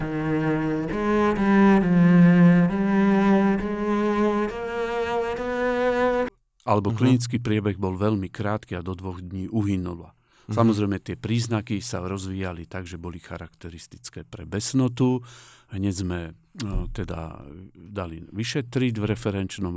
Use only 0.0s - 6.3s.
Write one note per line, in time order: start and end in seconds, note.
0.00 0.88 D#3
0.91 1.36 G#3
1.37 1.82 G3
1.82 2.69 F3
2.69 3.58 G3
3.59 4.49 G#3
4.49 5.37 A#3
5.37 6.26 B3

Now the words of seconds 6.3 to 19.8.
alebo uh-huh. klinický priebeh bol veľmi krátky a do dvoch dní uhynula. Uh-huh. Samozrejme, tie príznaky sa rozvíjali tak, že boli charakteristické pre besnotu. Hneď sme teda dali vyšetriť v referenčnom